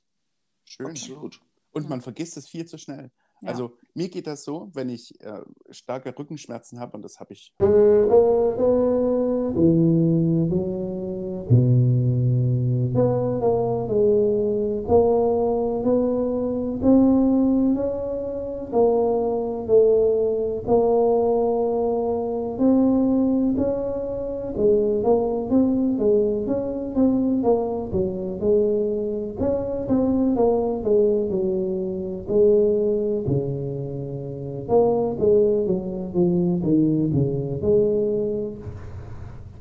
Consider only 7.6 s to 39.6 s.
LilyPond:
\new Staff \with { instrumentName = "tuba" } { \time 4/4 \tempo 4 = 62 gis8 ais8 b4 e4 fis4 | b,4. b8 ais8 gis4 ais8~ | ais8 b4 c'4 cis'4 ais8~ | ais8 a4 ais2 c'8~ |
c'8 cis'4 gis8 ais8 c'8 gis8 cis'8 | c'8 ais8 fis8 gis4 cis'8 c'8 ais8 | gis8 fis4 gis4 cis4. | ais8 gis8 fis8 f8 dis8 cis8 gis4 | }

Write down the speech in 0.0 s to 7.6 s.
Schön. Absolut. Und Ja. man vergisst es viel zu schnell. Ja. Also mir geht das so, wenn ich äh, starke Rückenschmerzen habe, und das habe ich